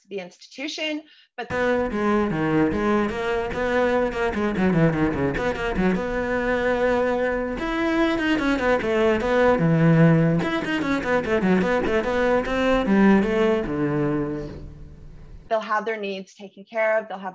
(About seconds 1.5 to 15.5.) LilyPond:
\new Staff \with { instrumentName = "cello" } { \time 4/4 \tempo 4 = 148 b4 gis4 dis4 gis4 | ais4 b4. ais8 gis8 fis8 | e8 dis8 cis8 b8 ais8 fis8 b4~ | b2. e'4~ |
e'8 dis'8 cis'8 b8 a4 b4 | e2 e'8 dis'8 cis'8 b8 | a8 fis8 b8 a8 b4 c'4 | g4 a4 d2 | }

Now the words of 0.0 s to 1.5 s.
of the institution, but